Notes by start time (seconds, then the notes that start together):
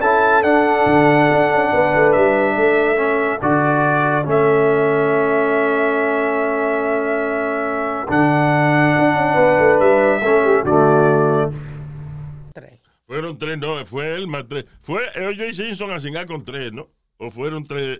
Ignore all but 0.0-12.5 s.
0.00 C#4 E4 A4 A5
0.43 D4 F#5
0.86 D3
1.31 D4
1.50 C#4
1.72 B3 B4
1.95 A3
2.12 G3 E5
2.55 A3 A4
2.96 C#4
3.41 D3 F#4 D5
4.24 A3 C#4 E5
8.08 D3 D4 F#5
8.98 D4
9.14 C#4
9.33 B3 B4
9.59 A3
9.79 G3 E5
10.20 A3 C#4 A4
10.43 G4
10.63 D3 A3 F#4 D5